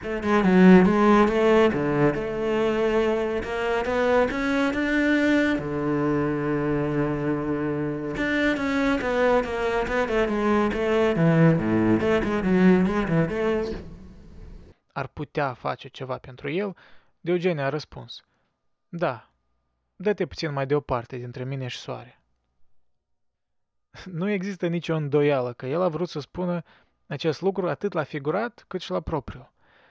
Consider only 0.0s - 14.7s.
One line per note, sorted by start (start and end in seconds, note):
0.03 0.23 A3
0.23 0.44 G#3
0.44 0.85 F#3
0.85 1.28 G#3
1.28 1.71 A3
1.73 2.14 D3
2.14 3.43 A3
3.43 3.85 A#3
3.85 4.28 B3
4.31 4.73 C#4
4.73 5.58 D4
5.58 8.15 D3
8.16 8.57 D4
8.57 8.99 C#4
9.01 9.43 B3
9.43 9.86 A#3
9.87 10.08 B3
10.08 10.28 A3
10.28 10.71 G#3
10.73 11.15 A3
11.15 11.58 E3
11.58 12.00 A2
12.00 12.21 A3
12.24 12.43 G#3
12.43 12.86 F#3
12.86 13.07 G#3
13.08 13.28 E3
13.28 13.71 A3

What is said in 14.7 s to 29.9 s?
ar putea face ceva pentru el, Diogene a răspuns, Da, dă-te puțin mai deoparte dintre mine și soare. Nu există nicio îndoială că el a vrut să spună acest lucru atât la figurat cât și la propriu.